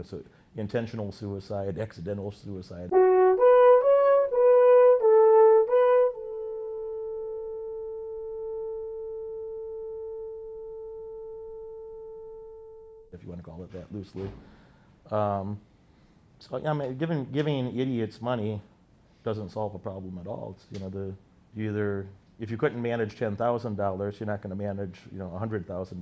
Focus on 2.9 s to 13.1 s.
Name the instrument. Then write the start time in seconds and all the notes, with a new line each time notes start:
horn
2.91 F#4
3.38 B4
3.81 C#5
4.31 B4
5.00 A4
5.68 B4
6.14 A4